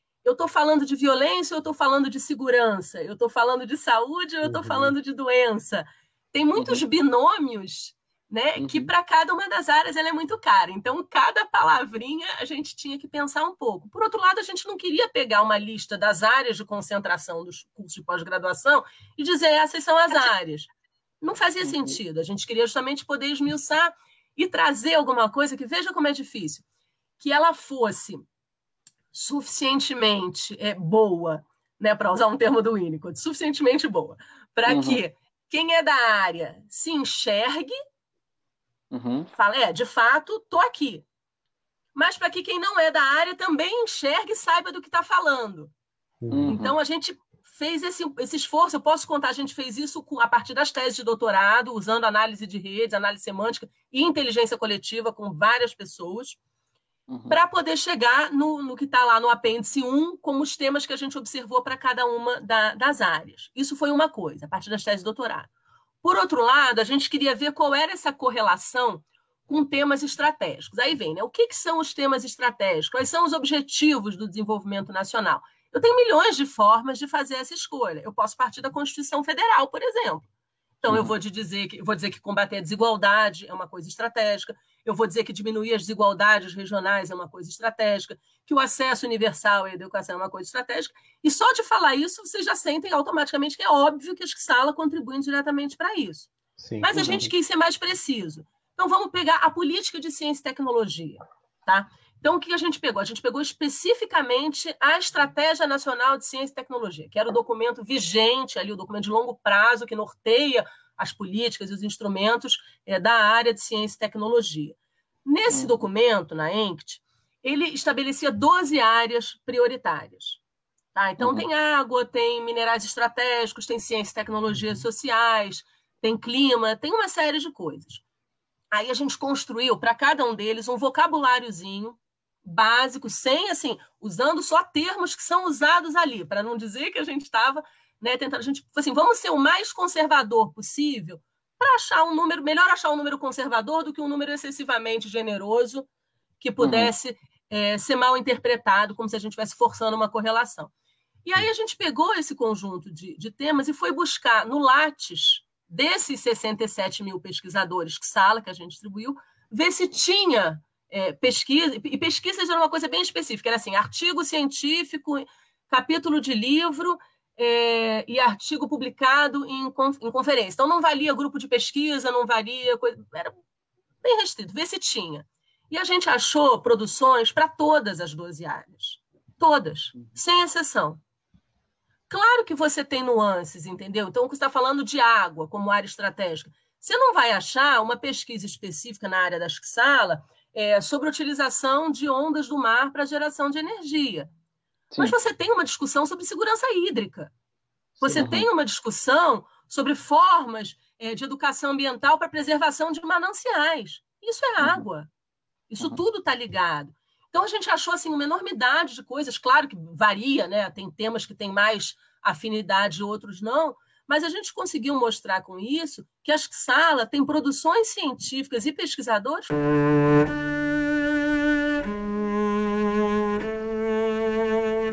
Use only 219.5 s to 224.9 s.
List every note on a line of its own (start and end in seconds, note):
219.50 220.27 D3
220.27 221.83 D4
221.84 223.40 G#3
223.42 224.92 A3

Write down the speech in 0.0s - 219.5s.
Eu estou falando de violência, eu estou falando de segurança, eu estou falando de saúde, eu estou uhum. falando de doença. Tem muitos uhum. binômios, né? Uhum. Que para cada uma das áreas ela é muito cara. Então, cada palavrinha a gente tinha que pensar um pouco. Por outro lado, a gente não queria pegar uma lista das áreas de concentração dos cursos de pós-graduação e dizer essas são as áreas. Não fazia uhum. sentido. A gente queria justamente poder esmiuçar e trazer alguma coisa que veja como é difícil, que ela fosse suficientemente é, boa, né, para usar um termo do Winnicott, suficientemente boa, para uhum. que quem é da área se enxergue, uhum. fala, é, de fato, tô aqui. Mas para que quem não é da área também enxergue e saiba do que está falando. Uhum. Então a gente fez esse, esse esforço, eu posso contar, a gente fez isso com, a partir das teses de doutorado, usando análise de redes, análise semântica e inteligência coletiva com várias pessoas, uhum. para poder chegar no, no que está lá no apêndice 1, como os temas que a gente observou para cada uma da, das áreas. Isso foi uma coisa, a partir das teses de doutorado. Por outro lado, a gente queria ver qual era essa correlação com temas estratégicos. Aí vem, né? O que, que são os temas estratégicos? Quais são os objetivos do desenvolvimento nacional? Eu tenho milhões de formas de fazer essa escolha. Eu posso partir da Constituição Federal, por exemplo. Então, uhum. eu vou dizer que vou dizer que combater a desigualdade é uma coisa estratégica. Eu vou dizer que diminuir as desigualdades regionais é uma coisa estratégica, que o acesso universal à educação é uma coisa estratégica. E só de falar isso, vocês já sentem automaticamente que é óbvio que as sala contribuem diretamente para isso. Sim, Mas a gente quis ser mais preciso. Então, vamos pegar a política de ciência e tecnologia. Tá? Então, o que a gente pegou? A gente pegou especificamente a Estratégia Nacional de Ciência e Tecnologia, que era o documento vigente, ali, o documento de longo prazo que norteia as políticas e os instrumentos é, da área de ciência e tecnologia. Nesse hum. documento, na ENCT, ele estabelecia 12 áreas prioritárias. Tá? Então, uhum. tem água, tem minerais estratégicos, tem ciência e tecnologias sociais, tem clima, tem uma série de coisas. Aí a gente construiu para cada um deles um vocabuláriozinho básico, sem assim, usando só termos que são usados ali, para não dizer que a gente estava né, tentando, a gente assim, vamos ser o mais conservador possível para achar um número, melhor achar um número conservador do que um número excessivamente generoso que pudesse uhum. é, ser mal interpretado, como se a gente estivesse forçando uma correlação. E aí a gente pegou esse conjunto de, de temas e foi buscar no Lattes, desses 67 mil pesquisadores que sala que a gente distribuiu, ver se tinha é, pesquisa, e pesquisas era uma coisa bem específica, era assim, artigo científico, capítulo de livro é, e artigo publicado em, em conferência. Então não valia grupo de pesquisa, não valia, coisa, era bem restrito, ver se tinha. E a gente achou produções para todas as 12 áreas. Todas, sem exceção. Claro que você tem nuances, entendeu? Então, você está falando de água como área estratégica. Você não vai achar uma pesquisa específica na área da sala é, sobre a utilização de ondas do mar para geração de energia. Sim. Mas você tem uma discussão sobre segurança hídrica. Você Sim. tem uma discussão sobre formas é, de educação ambiental para preservação de mananciais. Isso é uhum. água. Isso uhum. tudo está ligado. Então a gente achou assim uma enormidade de coisas, claro que varia, né? Tem temas que têm mais afinidade, outros não, mas a gente conseguiu mostrar com isso que a sala tem produções científicas e pesquisadores